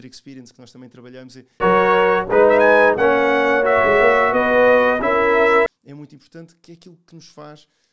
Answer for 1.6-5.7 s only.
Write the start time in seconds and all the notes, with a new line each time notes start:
1.60 F#3 F#4 A#4 C#5
2.29 G#3 D#4 B4
2.48 E5
2.59 G#5
2.97 A#3 C#4 C#5 F#5
3.63 F#4 E5
3.83 G#3
4.00 A#3
4.32 B3 B4 D#5
5.00 C#4 E4 A#4 E5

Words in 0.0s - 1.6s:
experience que nós também trabalhamos é,